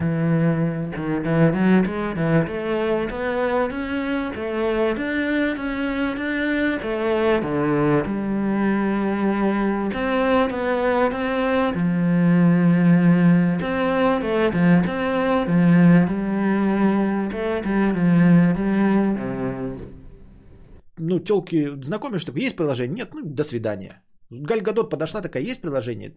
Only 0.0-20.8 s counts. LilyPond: \new Staff \with { instrumentName = "cello" } { \time 4/4 \tempo 4 = 97 e4. dis8 e8 fis8 gis8 e8 | a4 b4 cis'4 a4 | d'4 cis'4 d'4 a4 | d4 g2. |
c'4 b4 c'4 f4~ | f2 c'4 a8 f8 | c'4 f4 g2 | a8 g8 f4 g4 c4 | }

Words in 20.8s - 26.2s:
ну, телки знакомишь, такой, есть приложение? Нет, ну, до свидания. Гальгадот подошла такая, есть приложение?